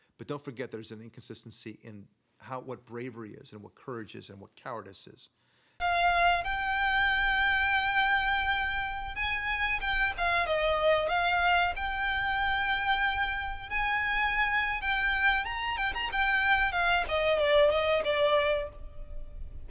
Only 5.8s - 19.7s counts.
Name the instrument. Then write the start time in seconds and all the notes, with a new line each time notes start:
violin
5.80 F5
6.44 G5
9.15 G#5
9.80 G5
10.17 F5
10.46 D#5
11.09 F5
11.76 G5
13.69 G#5
14.81 G5
15.45 A#5
15.77 G5
15.94 A#5
16.12 G5
16.72 F5
17.08 D#5
17.39 D5
17.70 D#5
18.04 D5